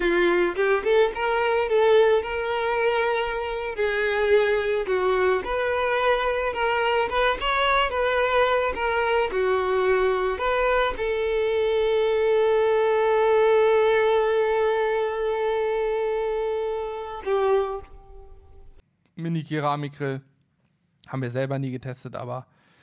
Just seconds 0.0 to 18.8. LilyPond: \new Staff \with { instrumentName = "violin" } { \time 4/4 \tempo 4 = 108 f'4 g'8 a'8 ais'4 a'4 | ais'2~ ais'8. gis'4~ gis'16~ | gis'8. fis'4 b'2 ais'16~ | ais'8. b'8 cis''4 b'4. ais'16~ |
ais'8. fis'2 b'4 a'16~ | a'1~ | a'1~ | a'2. g'4 | }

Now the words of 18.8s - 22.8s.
Mini-Keramikgrill. Haben wir selber nie getestet, aber